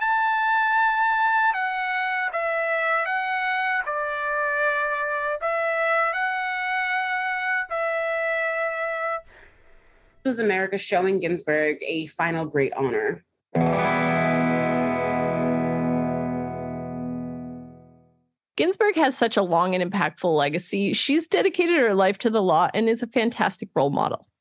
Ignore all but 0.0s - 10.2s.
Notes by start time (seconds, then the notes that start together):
0.00 A5
1.53 F#5
2.32 E5
3.05 F#5
3.85 D5
5.41 E5
6.13 F#5
7.69 E5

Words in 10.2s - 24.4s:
was America showing Ginsburg a final great honor. Ginsburg has such a long and impactful legacy. She's dedicated her life to the law and is a fantastic role model.